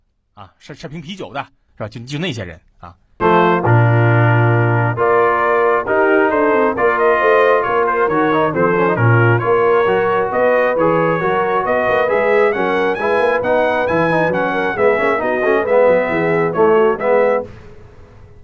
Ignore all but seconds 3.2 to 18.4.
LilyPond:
<<
  \new Staff \with { instrumentName = "trumpet" } { \time 4/4 \tempo 4 = 135 c''4 ais'2. | d''2 ais'4 c''4 | d''8 dis''4. cis''8 c''8 cis''4 | c''4 ais'4 cis''2 |
dis''4 cis''2 dis''4 | e''4 fis''4 gis''4 fis''4 | gis''4 fis''4 e''4 dis''4 | e''2 cis''4 e''4 | }
  \new Staff \with { instrumentName = "horn" } { \time 4/4 f'1 | ais'2 g'4 a'4 | ais'4 c''4 ais'2 | a'4 f'4 ais'2 |
b'2 ais'4 b'4~ | b'4 ais'4 b'2~ | b'4. ais'8 gis'4 fis'4 | b'4 gis'4 e'8 fis'8 gis'4 | }
  \new Staff \with { instrumentName = "trombone" } { \time 4/4 a4 d'2. | f'2 dis'2 | f'2. fis'8 dis'8 | c'8 cis'16 dis'16 cis'4 f'4 fis'4~ |
fis'4 gis'4 fis'2 | gis'4 cis'4 e'4 dis'4 | e'8 dis'8 cis'4 b8 cis'8 dis'8 cis'8 | b2 a4 b4 | }
  \new Staff \with { instrumentName = "tuba" } { \time 4/4 f4 ais,2. | ais2 dis'4 d'8 c'8 | ais4 a4 ais4 dis4 | f4 ais,4 ais4 fis4 |
b4 e4 fis4 b8 ais8 | gis4 fis4 gis8 ais8 b4 | e4 fis4 gis8 ais8 b8 a8 | gis8 fis8 e4 a4 gis4 | }
>>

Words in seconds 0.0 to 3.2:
啊，晒晒瓶啤酒的，是吧？就就那些人啊，